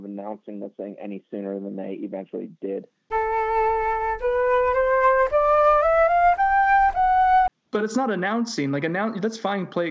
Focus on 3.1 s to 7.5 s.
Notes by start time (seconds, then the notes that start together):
3.10 A4
4.20 B4
4.73 C5
5.31 D5
5.81 E5
6.08 F5
6.37 G5
6.93 F#5